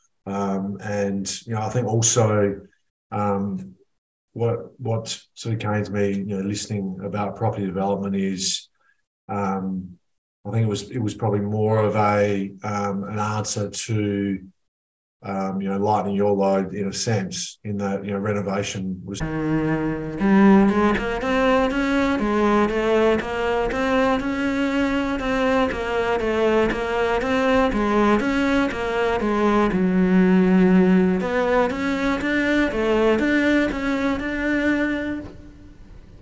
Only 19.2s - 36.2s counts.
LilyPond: \new Staff \with { instrumentName = "cello" } { \time 4/4 \tempo 4 = 120 dis2 g4 gis8 ais8 | c'4 cis'4 gis4 a4 | ais4 c'4 cis'2 | c'4 ais4 a4 ais4 |
c'4 gis4 cis'4 ais4 | gis4 fis2. | b4 cis'4 d'4 a4 | d'4 cis'4 d'2 | }